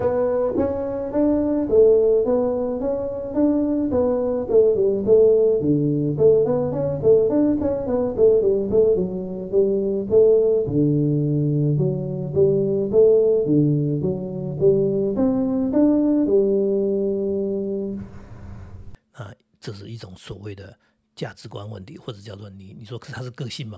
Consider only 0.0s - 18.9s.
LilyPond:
\new Staff \with { instrumentName = "tuba" } { \time 4/4 \tempo 4 = 107 b4 cis'4 d'4 a4 | b4 cis'4 d'4 b4 | a8 g8 a4 d4 a8 b8 | cis'8 a8 d'8 cis'8 b8 a8 g8 a8 |
fis4 g4 a4 d4~ | d4 fis4 g4 a4 | d4 fis4 g4 c'4 | d'4 g2. | }